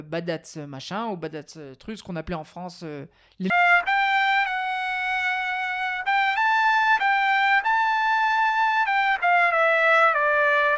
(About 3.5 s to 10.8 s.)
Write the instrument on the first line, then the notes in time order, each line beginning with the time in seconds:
trumpet
3.50 F5
3.86 G5
4.46 F#5
6.05 G5
6.36 A5
6.99 G5
7.64 A5
8.86 G5
9.22 F5
9.52 E5
10.14 D5